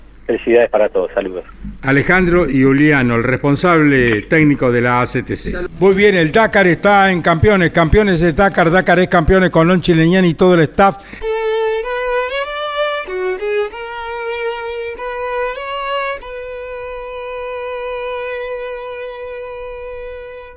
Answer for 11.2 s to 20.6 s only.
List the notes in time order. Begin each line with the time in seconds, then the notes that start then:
11.21 A4
11.83 B4
12.29 C#5
12.43 D5
13.07 F#4
13.39 G#4
13.70 A#4
14.97 B4
15.55 C#5
16.21 B4